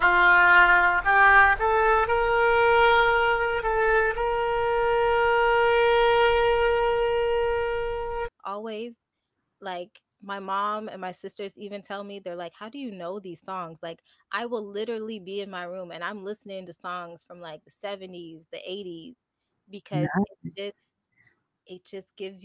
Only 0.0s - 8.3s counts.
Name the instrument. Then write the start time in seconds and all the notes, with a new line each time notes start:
oboe
0.00 F4
1.04 G4
1.58 A4
2.07 A#4
3.62 A4
4.15 A#4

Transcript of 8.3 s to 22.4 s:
always. Like my mom and my sisters even tell me, they're like, how do you know these songs? Like I will literally be in my room and I'm listening to songs from like the 70s, the 80s, because yeah. it just, it just gives